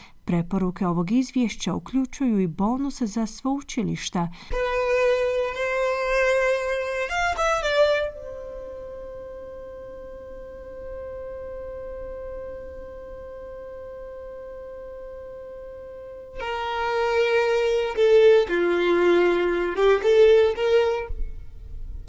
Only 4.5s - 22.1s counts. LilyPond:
\new Staff \with { instrumentName = "violin" } { \time 4/4 \tempo 4 = 116 b'2 c''2~ | c''4 f''8 e''8 d''4 c''4~ | c''1~ | c''1~ |
c''1~ | c''2. ais'4~ | ais'2 a'4 f'4~ | f'4. g'8 a'4 ais'4 | }